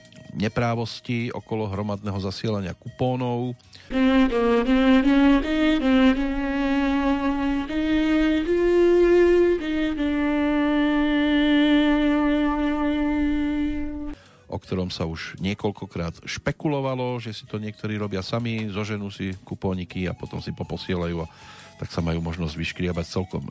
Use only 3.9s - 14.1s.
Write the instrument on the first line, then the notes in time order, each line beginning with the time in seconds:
viola
3.92 C4
4.30 A#3
4.65 C4
5.03 C#4
5.43 D#4
5.80 C4
6.15 C#4
7.68 D#4
8.45 F4
9.60 D#4
9.96 D4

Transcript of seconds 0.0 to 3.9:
neprávosti okolo hromadného zasielania kupónov,